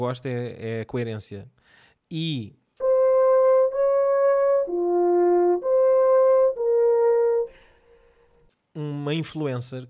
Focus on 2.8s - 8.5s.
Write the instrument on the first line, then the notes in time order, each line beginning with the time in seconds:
horn
2.80 C5
3.72 C#5
4.67 F4
5.61 C5
6.56 A#4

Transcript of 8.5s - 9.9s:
uma influencer